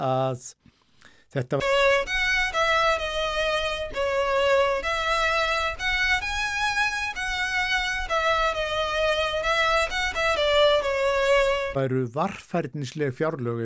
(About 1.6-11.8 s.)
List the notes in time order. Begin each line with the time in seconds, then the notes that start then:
1.60 C#5
2.06 F#5
2.53 E5
2.98 D#5
3.94 C#5
4.82 E5
5.79 F#5
6.21 G#5
7.15 F#5
8.09 E5
8.54 D#5
9.42 E5
9.90 F#5
10.14 E5
10.36 D5
10.82 C#5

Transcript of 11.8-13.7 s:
væru varfærdinsleg fjárlög